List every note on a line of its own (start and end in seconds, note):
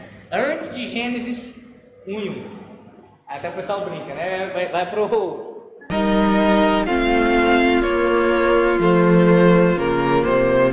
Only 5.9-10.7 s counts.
5.90 6.87 G3
5.90 6.87 D#4
5.90 6.86 A#4
5.90 6.85 D#5
6.85 7.82 A3
6.85 7.83 C4
6.85 10.72 F4
6.85 7.82 F5
7.82 8.79 A#3
7.82 8.80 A#3
7.82 8.79 C#5
8.79 9.75 F3
8.79 9.76 A3
8.79 9.78 C5
9.76 10.24 C#3
9.76 10.72 A#3
9.76 10.24 A#4
10.24 10.72 C3
10.24 10.72 C5